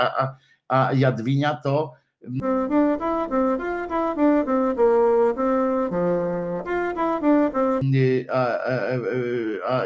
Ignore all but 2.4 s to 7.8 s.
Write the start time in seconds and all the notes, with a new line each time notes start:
2.40 C4
2.68 D4
2.99 E4
3.29 C4
3.58 F4
3.88 E4
4.15 D4
4.45 C4
4.76 A#3
5.35 C4
5.90 F3
6.64 F4
6.95 E4
7.21 D4
7.53 C4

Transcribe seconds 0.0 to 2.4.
A, a, a Jadwinia to